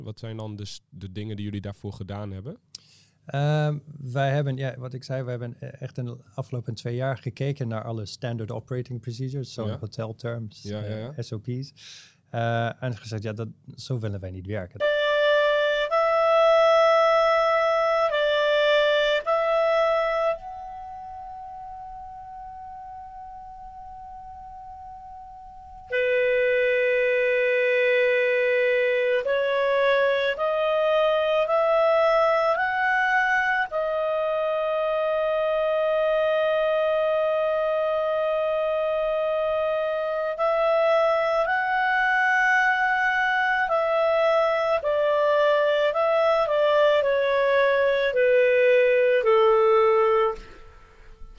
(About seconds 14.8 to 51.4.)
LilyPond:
\new Staff \with { instrumentName = "clarinet" } { \time 4/4 \tempo 4 = 54 d''4 e''2 d''4 | e''4 fis''2.~ | fis''2 b'2~ | b'4 cis''4 dis''4 e''4 |
fis''4 dis''2.~ | dis''2. e''4 | fis''2 e''4 d''4 | e''8 d''8 cis''4 b'4 a'4 | }